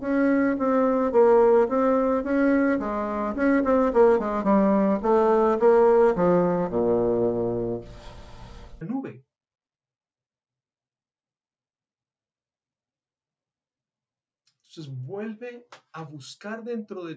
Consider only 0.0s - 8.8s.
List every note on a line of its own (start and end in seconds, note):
0.00 0.56 C#4
0.58 1.12 C4
1.12 1.67 A#3
1.68 2.23 C4
2.23 2.79 C#4
2.79 3.34 G#3
3.35 3.63 C#4
3.64 3.92 C4
3.93 4.19 A#3
4.19 4.43 G#3
4.43 4.99 G3
5.02 5.58 A3
5.59 6.15 A#3
6.15 6.69 F3
6.69 7.80 A#2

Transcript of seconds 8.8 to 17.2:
nube. Entonces vuelve a buscar dentro de